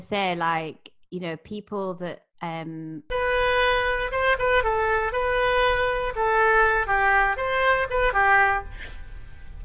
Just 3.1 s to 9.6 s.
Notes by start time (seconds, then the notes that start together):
3.10 B4
4.11 C5
4.39 B4
4.63 A4
5.12 B4
6.15 A4
6.86 G4
7.36 C5
7.90 B4
8.13 G4